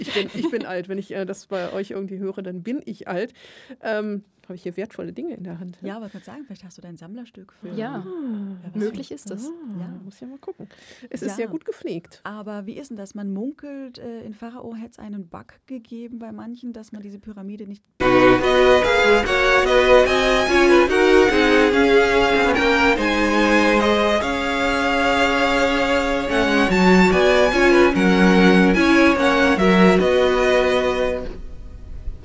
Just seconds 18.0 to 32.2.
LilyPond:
<<
  \new Staff \with { instrumentName = "violin" } { \time 4/4 \tempo 4 = 145 b'4 dis''4 f''4 fis''4 | dis''4 gis''2 fis''4~ | fis''4 f''2 g''4 | gis''2 dis''4 f''4~ |
f''1 | fis''4 a''4 gis''2 | fis''2 gis''4 fis''4 | e''4 dis''2. | }
  \new Staff \with { instrumentName = "violin" } { \time 4/4 fis'4 b'2 cis''4 | b'4 dis''4 cis''8 b'8 ais'4 | gis'2. ais'4 | c''2. cis''4~ |
cis''1~ | cis''2 d''4 cis''8 b'8 | ais'2 cis''2 | ais'4 b'2. | }
  \new Staff \with { instrumentName = "viola" } { \time 4/4 dis'4 fis'4 gis'4 fis'4~ | fis'2 f'4 fis'4 | dis'4 cis'2. | dis'2 gis'2~ |
gis'1 | cis'4 fis'2 f'4 | cis'2 e'4 cis'4 | fis'1 | }
  \new Staff \with { instrumentName = "cello" } { \time 4/4 b,4 b4 ais8 gis8 ais4 | b4 c'4 cis'4 dis'4 | c'4 cis'4. c'16 b16 ais4 | gis2. cis'4~ |
cis'1 | a8 gis8 fis4 b4 cis'4 | fis2 cis'4 ais4 | fis4 b2. | }
>>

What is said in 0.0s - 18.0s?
ich, bin, ich bin alt. Wenn ich äh, das bei euch irgendwie höre, dann bin ich alt. Ähm, habe ich hier wertvolle Dinge in der Hand. Ja, aber kannst sagen, vielleicht hast du dein Sammlerstück für. Ja, ah, möglich ist das. Ah, ja. Muss ja mal gucken. Es ja. ist ja gut gepflegt. Aber wie ist denn das? Man munkelt, äh, in Pharao hätte es einen Bug gegeben bei manchen, dass man diese Pyramide nicht